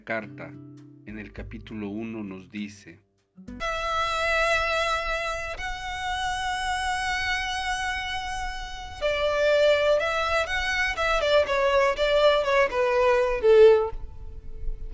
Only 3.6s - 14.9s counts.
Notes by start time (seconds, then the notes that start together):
3.60 E5
5.57 F#5
9.01 D5
9.99 E5
10.46 F#5
10.96 E5
11.21 D5
11.47 C#5
11.96 D5
12.44 C#5
12.70 B4
13.41 A4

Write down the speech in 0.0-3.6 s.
carta, en el capítulo 1, nos dice,